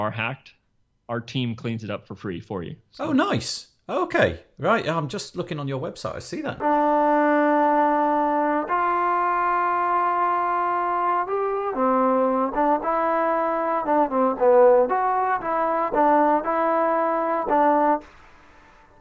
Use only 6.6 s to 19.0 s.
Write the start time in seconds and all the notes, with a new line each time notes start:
6.60 D4
8.68 F4
11.26 G4
11.74 C4
12.54 D4
12.83 E4
13.85 D4
14.09 C4
14.39 B3
14.89 F#4
15.40 E4
15.94 D4
16.43 E4
17.49 D4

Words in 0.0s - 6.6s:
are hacked, our team cleans it up for free for you. oh, nice. Okay, right. I'm just looking on your website. I see that